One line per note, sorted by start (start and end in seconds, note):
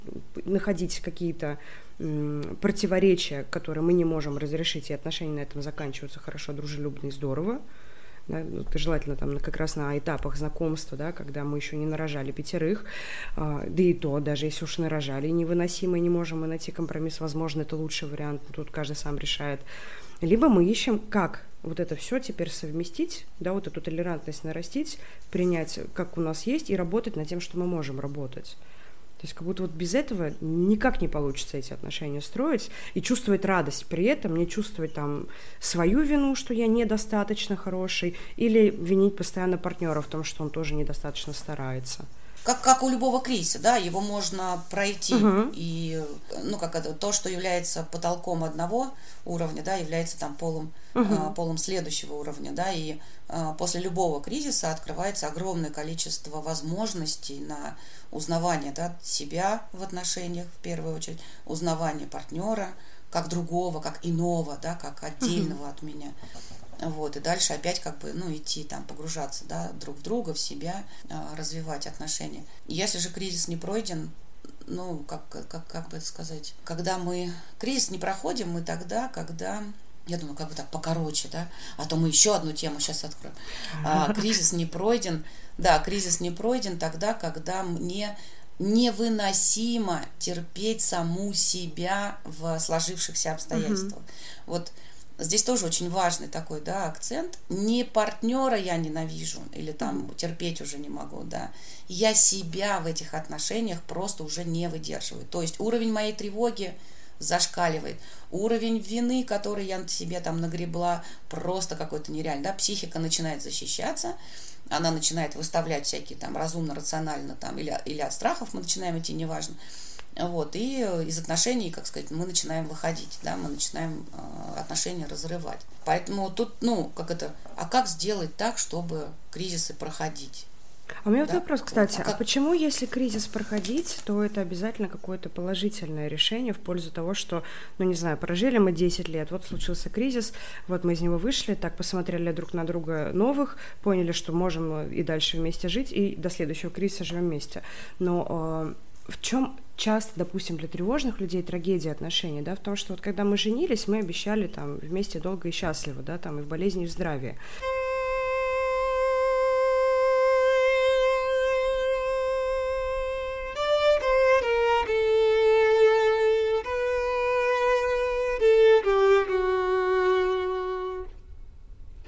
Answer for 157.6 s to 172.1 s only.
157.60 163.55 C5
163.55 163.99 D5
164.01 164.41 C5
164.41 164.85 A#4
164.87 166.63 A4
166.64 168.39 B4
168.39 168.83 A4
168.83 169.28 G4
169.28 171.04 F#4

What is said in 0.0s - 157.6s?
находить какие-то противоречия, которые мы не можем разрешить, и отношения на этом заканчиваются хорошо, дружелюбно и здорово, да, ну, это желательно там как раз на этапах знакомства, да, когда мы еще не нарожали пятерых, э, да и то, даже если уж нарожали невыносимо, не можем мы найти компромисс, возможно, это лучший вариант, тут каждый сам решает. Либо мы ищем, как вот это все теперь совместить, да, вот эту толерантность нарастить, принять, как у нас есть, и работать над тем, что мы можем работать. То есть как будто вот без этого никак не получится эти отношения строить. И чувствовать радость при этом, не чувствовать там свою вину, что я недостаточно хороший, или винить постоянно партнера в том, что он тоже недостаточно старается как, как у любого кризиса, да, его можно пройти. Угу. И, ну, как это, то, что является потолком одного уровня, да, является там полом, угу. полом следующего уровня, да, и а, после любого кризиса открывается огромное количество возможностей на узнавание, да, себя в отношениях, в первую очередь, узнавание партнера, как другого, как иного, да, как отдельного угу. от меня. Вот, и дальше опять как бы, ну, идти там, погружаться, да, друг в друга, в себя, а, развивать отношения. Если же кризис не пройден, ну, как, как, как бы это сказать, когда мы кризис не проходим, мы тогда, когда я думаю, как бы так покороче, да, а то мы еще одну тему сейчас откроем. А, кризис не пройден, да, кризис не пройден тогда, когда мне невыносимо терпеть саму себя в сложившихся обстоятельствах. Угу. Вот Здесь тоже очень важный такой, да, акцент. Не партнера я ненавижу или там терпеть уже не могу, да. Я себя в этих отношениях просто уже не выдерживаю. То есть уровень моей тревоги зашкаливает. Уровень вины, который я себе там нагребла, просто какой-то нереальный. Да? Психика начинает защищаться, она начинает выставлять всякие там разумно-рационально там, или, или от страхов мы начинаем идти, неважно. Вот, и из отношений, как сказать, мы начинаем выходить, да, мы начинаем э, отношения разрывать. Поэтому тут, ну, как это, а как сделать так, чтобы кризисы проходить? А у меня да. вот вопрос, кстати, а, а почему, если кризис проходить, то это обязательно какое-то положительное решение в пользу того, что, ну не знаю, прожили мы 10 лет, вот случился кризис, вот мы из него вышли, так посмотрели друг на друга новых, поняли, что можем и дальше вместе жить, и до следующего кризиса живем вместе. Но э, в чем часто, допустим, для тревожных людей трагедия отношений, да, в том, что вот когда мы женились, мы обещали там вместе долго и счастливо, да, там и в болезни, и в здравии.